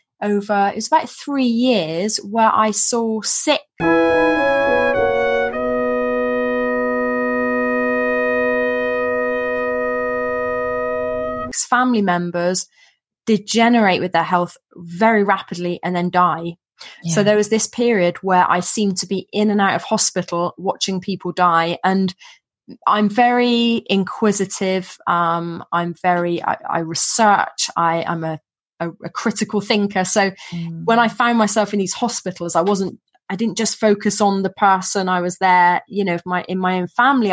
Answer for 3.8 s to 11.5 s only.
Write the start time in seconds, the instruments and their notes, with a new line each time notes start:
3.80 tuba E4, trombone E4, horn B4, trumpet G#5
4.10 tuba D#4
4.36 tuba C#4, horn C#5
4.67 tuba B3
4.94 tuba A#3, trombone F#4, trumpet F#5
5.52 tuba B3, horn B4, trumpet D#5